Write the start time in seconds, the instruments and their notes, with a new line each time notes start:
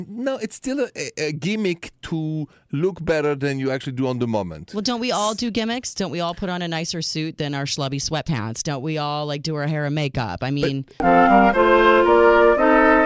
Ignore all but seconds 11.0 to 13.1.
11.00 bassoon F3, clarinet C4, oboe A4, flute F5
11.28 bassoon G3, oboe A#4
11.52 bassoon A3, clarinet F4, oboe C5, flute C5
12.04 bassoon A#3, oboe A#4, flute D5
12.55 bassoon C4, clarinet D#4, oboe A4, flute D#5